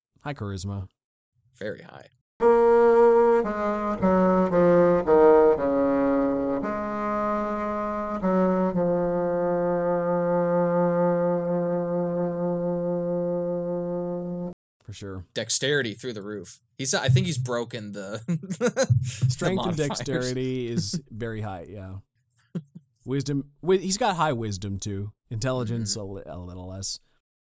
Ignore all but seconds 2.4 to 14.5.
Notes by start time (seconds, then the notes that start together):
2.40 A#3
3.43 G#3
4.01 F#3
4.50 F3
5.05 D#3
5.56 C#3
6.62 G#3
8.21 F#3
8.73 F3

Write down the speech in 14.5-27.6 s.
for sure. Dexterity through the roof. He's I think he's broken the the Strength and dexterity is very high. Yeah. wisdom he's got high wisdom too. Intelligence a, li- a little less.